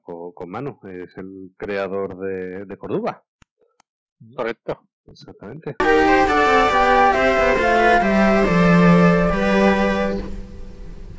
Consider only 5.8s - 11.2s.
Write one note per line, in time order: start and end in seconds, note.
5.80 6.23 D#4
5.80 6.28 G4
5.80 6.05 A#4
5.80 6.26 G5
6.07 6.28 C5
6.26 6.46 D4
6.26 6.69 A4
6.26 7.14 D5
6.26 6.70 F#5
6.46 6.67 C4
6.69 7.13 B3
6.69 7.56 G4
6.69 7.12 G5
7.12 7.36 C4
7.12 7.78 C5
7.12 7.55 E5
7.38 7.57 B3
7.57 8.00 A3
7.57 8.00 F4
7.57 8.03 F5
7.78 8.00 B4
8.00 8.44 G3
8.00 8.44 G4
8.00 9.31 C5
8.00 8.44 E5
8.44 9.31 F3
8.44 9.30 A4
8.44 10.18 D5
9.30 10.17 G3
9.30 10.17 G4
9.30 10.19 B4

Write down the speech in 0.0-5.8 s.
con, con Manu, es el creador de, de Córdoba. Correcto, Exactamente.